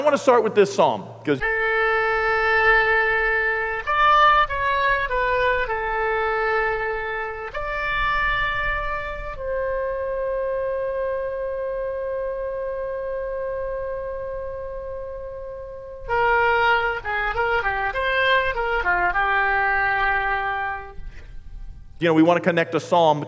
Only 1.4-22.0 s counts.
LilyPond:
\new Staff \with { instrumentName = "oboe" } { \time 4/4 \tempo 4 = 98 a'1 | d''4 cis''4 b'4 a'4~ | a'2 d''2~ | d''4 c''2.~ |
c''1~ | c''1 | ais'4. gis'8 ais'8 g'8 c''4 | ais'8 f'8 g'2. | }